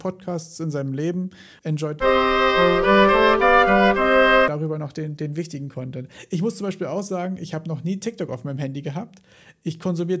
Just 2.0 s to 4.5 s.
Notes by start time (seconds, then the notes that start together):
2.00 C4 G4 C5 D#5
2.56 F3
2.82 G3 B4 D5
3.08 A3 C5
3.38 B3 D5 F5
3.66 G3 B4
3.95 C4 C5 D#5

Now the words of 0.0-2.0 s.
Podcasts in seinem Leben, enjoyt